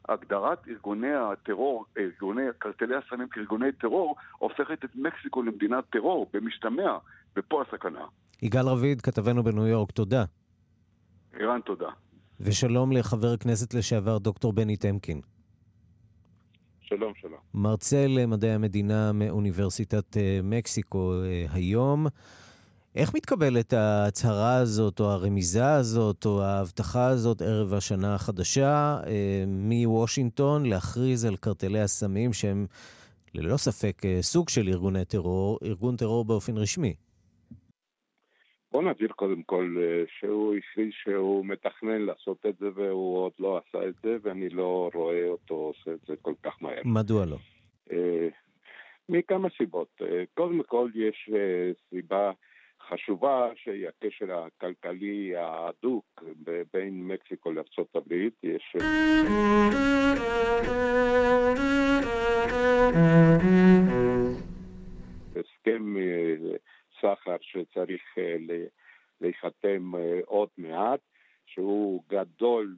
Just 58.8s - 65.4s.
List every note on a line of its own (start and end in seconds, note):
58.80 59.26 D#4
59.27 59.72 G#3
59.72 60.16 C#4
60.16 60.63 A#3
60.66 61.57 B3
61.57 62.02 C#4
62.02 62.49 A#3
62.50 62.93 B3
62.93 63.39 E3
63.42 63.87 F#3
63.87 64.33 B2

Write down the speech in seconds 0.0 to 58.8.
הגדרת ארגוני הטרור, ארגוני קרטלי הסמים כארגוני טרור, הופכת את מקסיקו למדינת טרור, במשתמע, ופה הסכנה. יגאל רביד, כתבנו בניו יורק, תודה. ערן, תודה. ושלום לחבר הכנסת לשעבר דוקטור בני טמקין. שלום, שלום. מרצה למדעי המדינה מאוניברסיטת אה, מקסיקו אה, היום. איך מתקבלת ההצהרה הזאת, או הרמיזה הזאת, או ההבטחה הזאת ערב השנה החדשה אה, מוושינגטון להכריז על קרטלי הסמים שהם ללא ספק סוג של ארגוני טרור, ארגון טרור באופן רשמי? בוא נבהיר קודם כל אה, שהוא הכריז שהוא מתכנן לעשות את זה והוא עוד לא עשה את זה ואני לא רואה אותו עושה את זה כל כך מהר. מדוע לא? אה, מכמה סיבות. אה, קודם כל יש סיבה חשובה שהיא הקשר הכלכלי ההדוק בין מקסיקו לארה"ב. יש